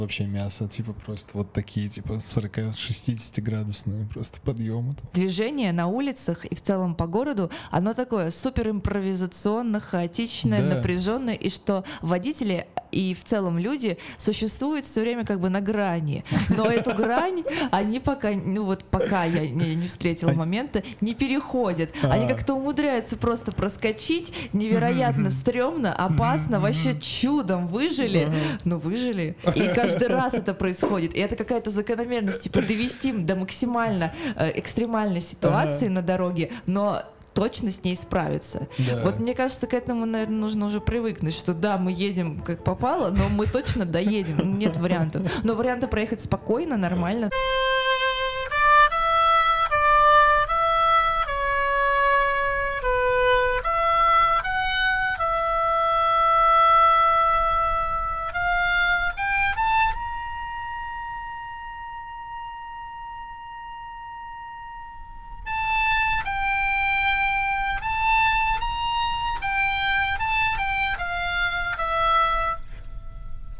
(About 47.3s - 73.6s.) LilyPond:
\new Staff \with { instrumentName = "oboe" } { \time 4/4 \tempo 4 = 76 c''4. d''8 e''4 d''4 | e''4 cis''2 b'4 | e''4 fis''4 e''2~ | e''2 f''4 g''8 a''8 |
ais''1~ | ais''2. a''4 | g''2 a''4 ais''4 | g''4 a''8 g''8 f''4 e''4 | }